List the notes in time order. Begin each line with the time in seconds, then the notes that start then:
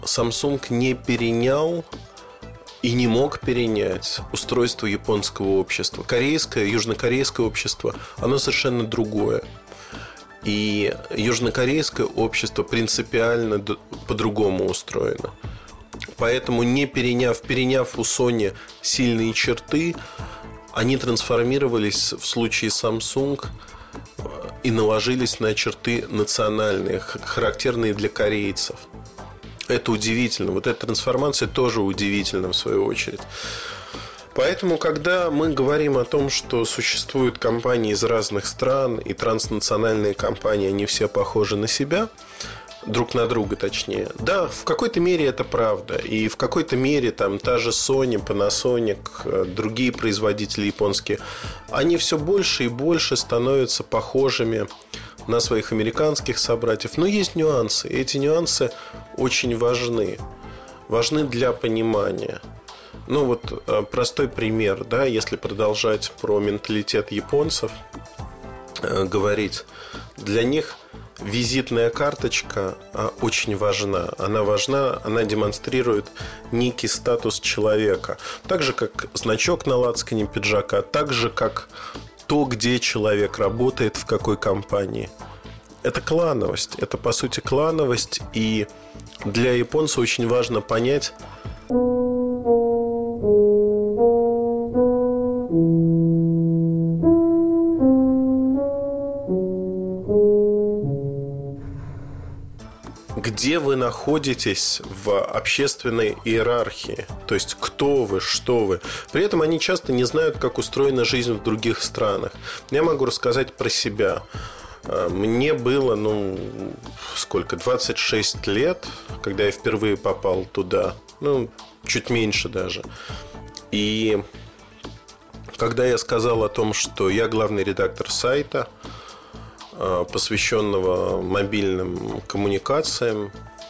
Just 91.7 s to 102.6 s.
91.70 B3
92.44 A#3
93.22 G#3
93.96 A#3
94.73 B3
95.49 E3
97.02 E4
97.79 C4
98.54 C#4
99.27 F#3
100.08 G#3
100.83 C#3